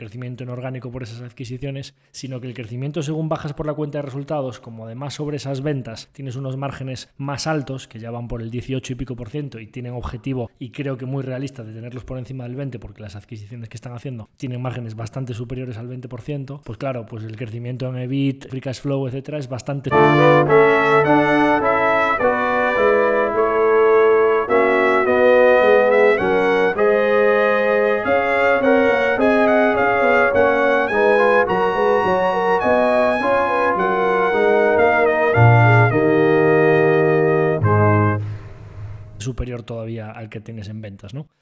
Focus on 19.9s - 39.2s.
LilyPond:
<<
  \new Staff \with { instrumentName = "trumpet" } { \time 4/4 \tempo 4 = 105 d''4 e''4 fis''4 e''4 | d''2 cis''2 | e''4 dis''4. e''8 fis''4 | dis''2~ dis''16 f''4 fis''8.~ |
fis''16 gis''8 fis''8 f''4 fis''4 gis''8.~ | gis''16 ais''2 gis''4.~ gis''16~ | gis''16 fis''4.~ fis''16 f''8 dis''8 f''4 | dis''2. c''4 | }
  \new Staff \with { instrumentName = "horn" } { \time 4/4 f'4 a'2. | b'2 a'2 | fis'2 gis'4 ais'4 | c''2~ c''16 cis''4.~ cis''16~ |
cis''16 dis''4 cis''2 b'8.~ | b'16 ais'8 b'8 cis''8 ais'8 dis''4 cis''8 b'16~ | b'16 ais'2.~ ais'16 gis'8 | g'2. dis'4 | }
  \new Staff \with { instrumentName = "trombone" } { \time 4/4 a8 b8 cis'4 d'4 e'4 | fis'4 e'2. | cis'4 b2 cis'4 | gis'2.~ gis'16 ais'8.~ |
ais'16 gis'2 cis'4 dis'8 f'16~ | f'16 fis'2. f'8.~ | f'4~ f'16 dis'4.~ dis'16 d'4 | ais2. gis4 | }
  \new Staff \with { instrumentName = "tuba" } { \time 4/4 d4 a4 d'4 cis'4 | b4 gis4 a2 | ais4 b4 gis4 fis4 | gis2~ gis16 cis'4 c'8 ais16~ |
ais16 c'4 cis'8 b8 ais4 gis8.~ | gis16 fis8 gis8 fis4 b4 cis'8.~ | cis'16 fis4 gis8. ais4 ais,4 | dis2. gis,4 | }
>>